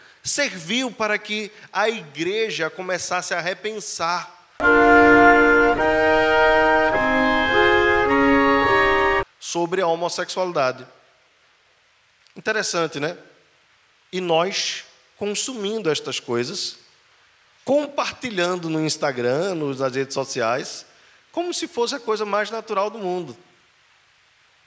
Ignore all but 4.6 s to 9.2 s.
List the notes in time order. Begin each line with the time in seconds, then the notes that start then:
4.60 A#3 D4 F4 F5
5.76 D#4 A#4 G5
6.91 C4 C5 G#5
7.49 F4 G#4
8.04 C#4 C#5 A#5
8.65 D#4 G4